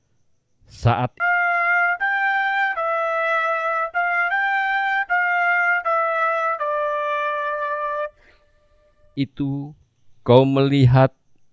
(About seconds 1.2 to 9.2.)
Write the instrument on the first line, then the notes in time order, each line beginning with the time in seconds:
trumpet
1.20 F5
1.99 G5
2.75 E5
3.93 F5
4.30 G5
5.08 F5
5.84 E5
6.58 D5